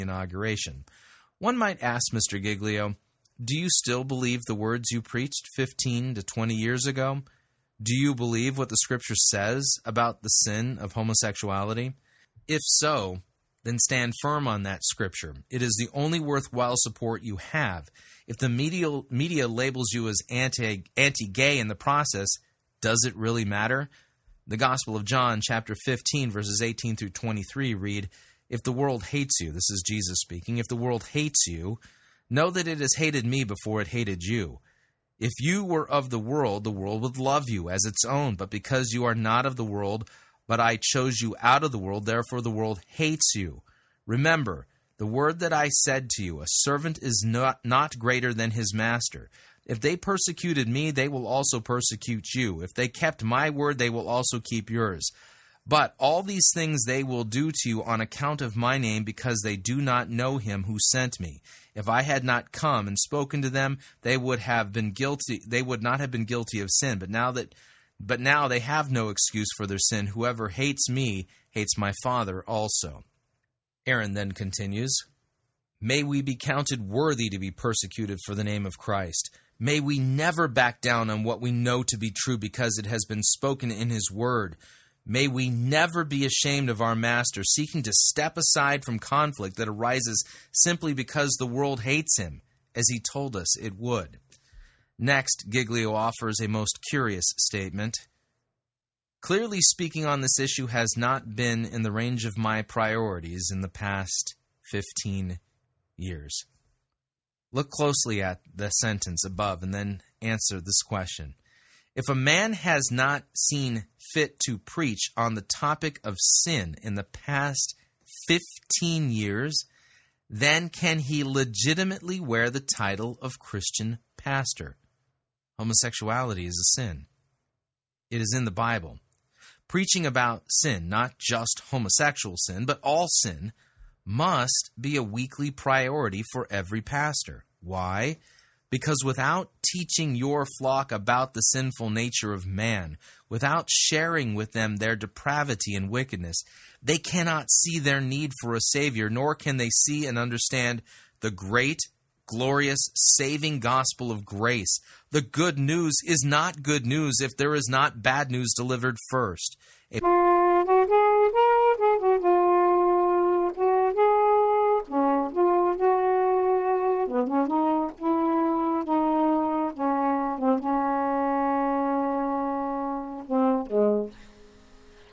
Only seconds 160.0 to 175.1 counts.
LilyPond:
\new Staff \with { instrumentName = "saxophone" } { \time 4/4 \tempo 4 = 136 f'4. fis'8 gis'4 ais'4 | gis'8 fis'8 f'2. | fis'4 gis'2 cis'4 | f'4 fis'2. |
b8 cis'8 dis'4 e'2 | dis'2 cis'4. c'8 | cis'1~ | cis'2 c'4 gis4 | }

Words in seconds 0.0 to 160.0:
inauguration. One might ask Mr. Giglio, do you still believe the words you preached 15 to 20 years ago? Do you believe what the scripture says about the sin of homosexuality? If so, then stand firm on that scripture. It is the only worthwhile support you have. If the media, media labels you as anti anti gay in the process, does it really matter? The Gospel of John, chapter 15, verses 18 through 23 read If the world hates you, this is Jesus speaking, if the world hates you, Know that it has hated me before it hated you. If you were of the world, the world would love you as its own. But because you are not of the world, but I chose you out of the world, therefore the world hates you. Remember, the word that I said to you, a servant is not, not greater than his master. If they persecuted me, they will also persecute you. If they kept my word, they will also keep yours. But all these things they will do to you on account of my name, because they do not know him who sent me. If I had not come and spoken to them, they would have been guilty they would not have been guilty of sin. But now that but now they have no excuse for their sin. Whoever hates me hates my Father also. Erin then continues, May we be counted worthy to be persecuted for the name of Christ. May we never back down on what we know to be true because it has been spoken in his word. May we never be ashamed of our Master, seeking to step aside from conflict that arises simply because the world hates him, as he told us it would. Next, Giglio offers a most curious statement. Clearly speaking on this issue has not been in the range of my priorities in the past 15 years. Look closely at the sentence above and then answer this question. If a man has not seen fit to preach on the topic of sin in the past 15 years, then can he legitimately wear the title of Christian pastor? Homosexuality is a sin. It is in the Bible. Preaching about sin, not just homosexual sin, but all sin, must be a weekly priority for every pastor. Why? Because without teaching your flock about the sinful nature of man, without sharing with them their depravity and wickedness, they cannot see their need for a Savior, nor can they see and understand the great, glorious, saving gospel of grace. The good news is not good news if there is not bad news delivered first. A